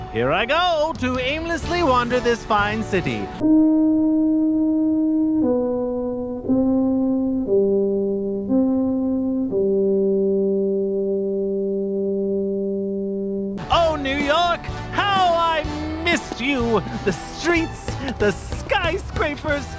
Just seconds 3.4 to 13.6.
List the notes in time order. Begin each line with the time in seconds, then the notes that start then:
3.40 D#4
5.42 B3
6.46 C4
7.46 G3
8.48 C4
9.50 G3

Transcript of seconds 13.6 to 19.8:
Oh, New York, how I missed you! The streets, the skyscrapers,